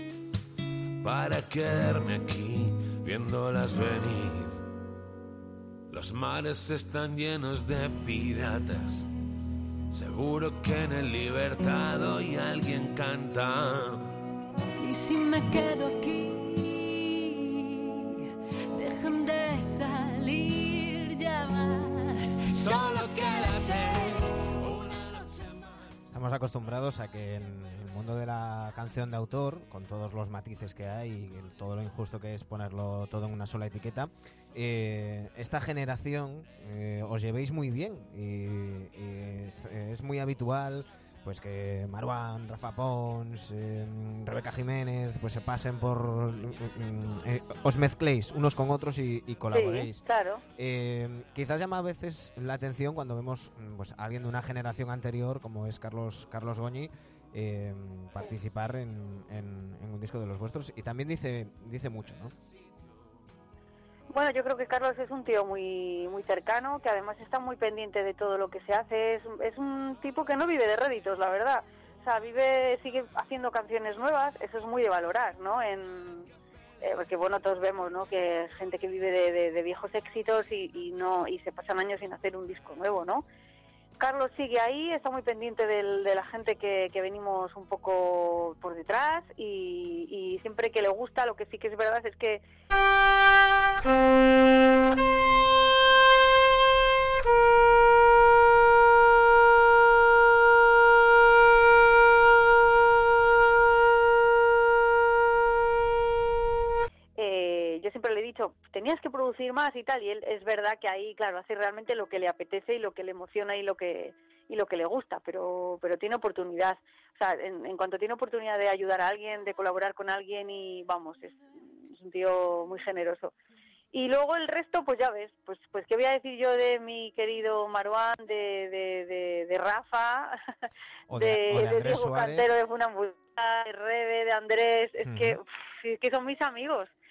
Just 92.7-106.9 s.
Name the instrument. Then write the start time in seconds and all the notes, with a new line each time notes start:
oboe
92.70 G4
93.84 C4
94.96 C5
97.24 A#4